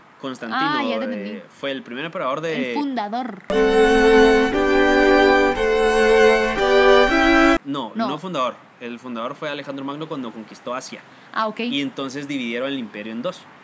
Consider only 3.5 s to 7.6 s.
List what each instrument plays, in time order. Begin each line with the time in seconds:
3.50 cello A3, viola C4, violin A4 F#5
4.52 cello B3, viola D4, violin G4 G5
5.55 cello A3, viola A4, violin C5 F#5
6.54 cello B3, viola G4, violin D5 G5
7.07 cello C#4, viola E4, violin E5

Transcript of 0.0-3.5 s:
Constantino Ah, eh, fue el primer emperador de... El fundador.